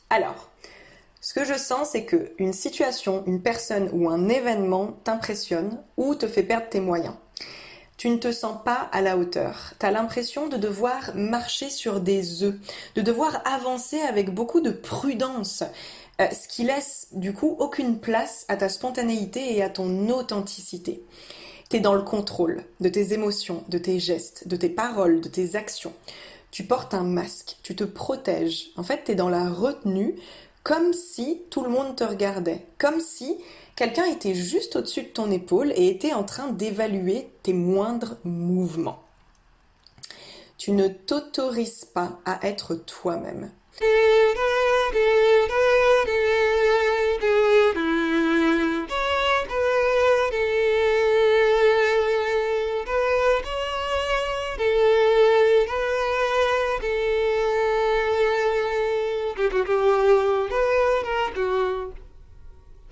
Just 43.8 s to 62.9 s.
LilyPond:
\new Staff \with { instrumentName = "violin" } { \time 4/4 \tempo 4 = 106 a'4 b'4 a'4 b'4 | a'2 gis'4 e'4~ | e'4 cis''4 b'4. a'8~ | a'1 |
b'4 cis''2 a'4~ | a'4 b'2 a'4~ | a'2.~ a'8 g'16 fis'16 | g'4. b'4 ais'8 fis'4 | }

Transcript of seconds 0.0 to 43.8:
Alors, ce que je sens, c'est que une situation, une personne ou un événement t'impressionne ou te fait perdre tes moyens. Tu ne te sens pas à la hauteur. Tu as l'impression de devoir marcher sur des œufs, de devoir avancer avec beaucoup de prudence, euh, ce qui laisse du coup aucune place à ta spontanéité et à ton authenticité. Tu es dans le contrôle de tes émotions, de tes gestes, de tes paroles, de tes actions. Tu portes un masque, tu te protèges. En fait, tu es dans la retenue comme si tout le monde te regardait, comme si quelqu'un était juste au-dessus de ton épaule et était en train d'évaluer tes moindres mouvements. Tu ne t'autorises pas à être toi-même.